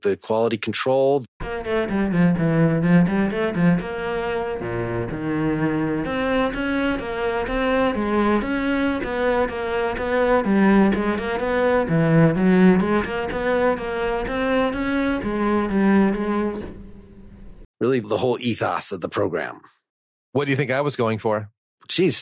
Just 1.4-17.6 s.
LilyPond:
\new Staff \with { instrumentName = "cello" } { \time 4/4 \tempo 4 = 126 ais8 a8 g8 f8 e4 f8 g8 | a8 f8 ais4.~ ais16 ais,4 dis16~ | dis4.~ dis16 c'4 cis'4 ais16~ | ais8. c'4 gis4 cis'4~ cis'16 |
b4 ais4 b4 g4 | gis8 ais8 b4 e4 fis4 | gis8 ais8 b4 ais4 c'4 | cis'4 gis4 g4 gis4 | }